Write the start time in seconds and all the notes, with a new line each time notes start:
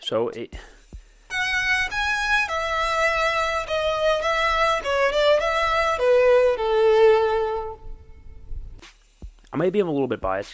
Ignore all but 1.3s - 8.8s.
1.30 F#5
1.91 G#5
2.48 E5
3.67 D#5
4.21 E5
4.84 C#5
5.12 D5
5.40 E5
5.98 B4
6.56 A4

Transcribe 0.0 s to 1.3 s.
So it,